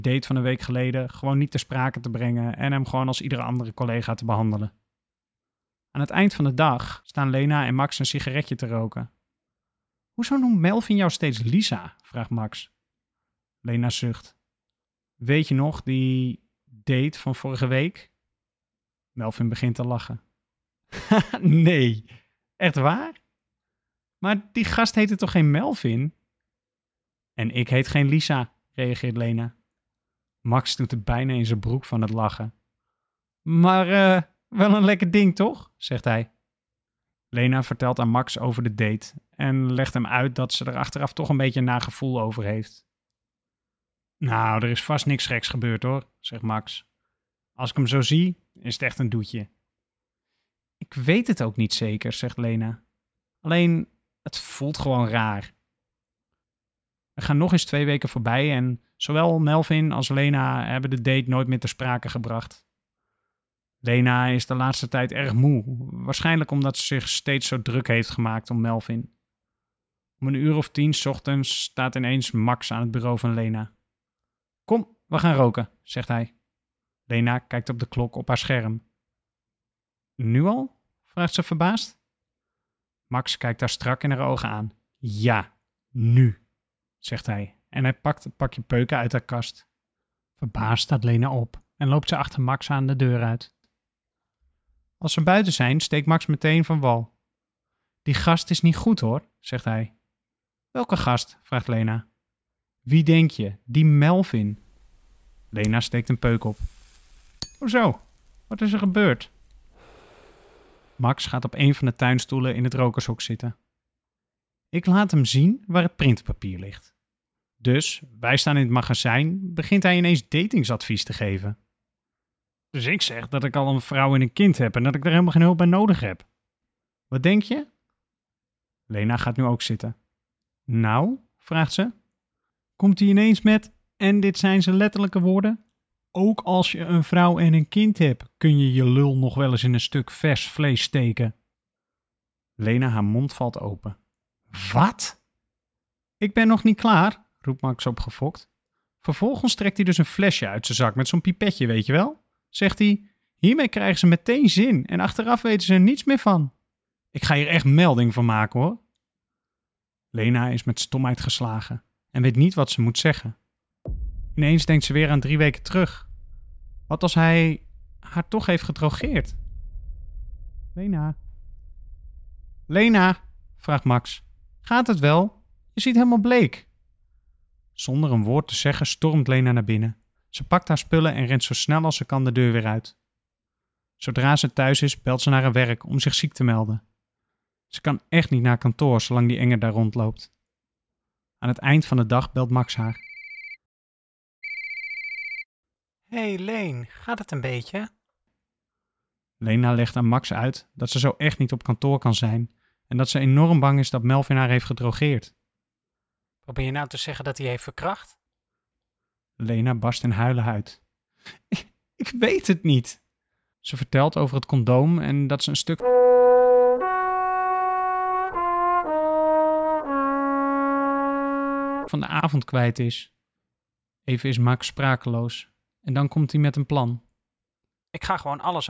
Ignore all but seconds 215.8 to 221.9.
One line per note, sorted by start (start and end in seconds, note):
215.80 216.80 B3
216.80 218.32 F#4
218.34 218.85 F4
218.85 219.84 D#4
219.84 221.87 C#4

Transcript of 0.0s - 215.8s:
date van een week geleden gewoon niet ter sprake te brengen en hem gewoon als iedere andere collega te behandelen. Aan het eind van de dag staan Lena en Max een sigaretje te roken. Hoezo noemt Melvin jou steeds Lisa? vraagt Max. Lena zucht. Weet je nog die date van vorige week? Melvin begint te lachen. nee, echt waar? Maar die gast heette toch geen Melvin? En ik heet geen Lisa, reageert Lena. Max doet het bijna in zijn broek van het lachen. Maar uh, wel een lekker ding, toch? zegt hij. Lena vertelt aan Max over de date en legt hem uit dat ze er achteraf toch een beetje een nagevoel over heeft. Nou, er is vast niks geks gebeurd hoor, zegt Max. Als ik hem zo zie, is het echt een doetje. Ik weet het ook niet zeker, zegt Lena. Alleen, het voelt gewoon raar. Er gaan nog eens twee weken voorbij en zowel Melvin als Lena hebben de date nooit meer ter sprake gebracht. Lena is de laatste tijd erg moe, waarschijnlijk omdat ze zich steeds zo druk heeft gemaakt om Melvin. Om een uur of tien ochtends staat ineens Max aan het bureau van Lena. Kom, we gaan roken, zegt hij. Lena kijkt op de klok op haar scherm. Nu al? vraagt ze verbaasd. Max kijkt haar strak in haar ogen aan. Ja, nu, zegt hij. En hij pakt het pakje peuken uit haar kast. Verbaasd staat Lena op en loopt ze achter Max aan de deur uit. Als ze buiten zijn, steekt Max meteen van wal. Die gast is niet goed hoor, zegt hij. Welke gast? vraagt Lena. Wie denk je? Die Melvin. Lena steekt een peuk op. Hoezo? Wat is er gebeurd? Max gaat op een van de tuinstoelen in het rokershok zitten. Ik laat hem zien waar het printpapier ligt. Dus, wij staan in het magazijn, begint hij ineens datingsadvies te geven. Dus ik zeg dat ik al een vrouw en een kind heb en dat ik er helemaal geen hulp bij nodig heb. Wat denk je? Lena gaat nu ook zitten. Nou, vraagt ze. Komt hij ineens met, en dit zijn zijn letterlijke woorden? Ook als je een vrouw en een kind hebt, kun je je lul nog wel eens in een stuk vers vlees steken. Lena, haar mond valt open. Wat? Ik ben nog niet klaar, roept Max opgefokt. Vervolgens trekt hij dus een flesje uit zijn zak met zo'n pipetje, weet je wel? Zegt hij, hiermee krijgen ze meteen zin en achteraf weten ze er niets meer van. Ik ga hier echt melding van maken hoor. Lena is met stomheid geslagen en weet niet wat ze moet zeggen. Ineens denkt ze weer aan drie weken terug. Wat als hij haar toch heeft gedrogeerd? Lena. Lena, vraagt Max. Gaat het wel? Je ziet helemaal bleek. Zonder een woord te zeggen stormt Lena naar binnen. Ze pakt haar spullen en rent zo snel als ze kan de deur weer uit. Zodra ze thuis is, belt ze naar haar werk om zich ziek te melden. Ze kan echt niet naar kantoor zolang die enger daar rondloopt. Aan het eind van de dag belt Max haar. hey Leen, gaat het een beetje? Lena legt aan Max uit dat ze zo echt niet op kantoor kan zijn en dat ze enorm bang is dat Melvin haar heeft gedrogeerd. Probeer je nou te zeggen dat hij heeft verkracht? Lena barst in huilen uit. Ik, ik weet het niet. Ze vertelt over het condoom en dat ze een stuk